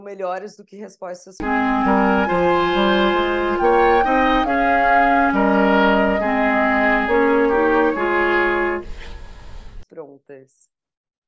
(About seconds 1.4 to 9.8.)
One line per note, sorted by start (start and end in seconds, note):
1.40 1.83 G#3
1.40 2.26 C4
1.40 1.84 G#4
1.40 3.58 G#5
1.83 2.27 G3
1.83 2.27 A#4
2.26 2.74 F3
2.26 4.00 F4
2.26 3.58 C5
2.74 3.13 G3
3.13 3.56 G#3
3.58 4.04 A#3
3.58 4.04 C#5
3.58 4.44 G5
4.03 4.43 C4
4.03 4.45 D#4
4.03 4.47 D#5
4.43 5.30 C#4
4.43 6.19 C#4
4.43 5.33 G#4
4.43 5.31 F5
5.32 6.19 G3
5.32 6.20 A#4
5.32 7.07 D#5
6.20 7.07 G#3
6.20 7.09 C4
6.20 7.48 G#4
7.07 7.94 A#3
7.07 7.52 C#4
7.07 8.81 C#5
7.48 7.96 D#4
7.48 7.92 G4
7.95 8.82 G#3
7.95 8.83 F4
7.95 8.82 G#4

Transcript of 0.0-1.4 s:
melhores do que respostas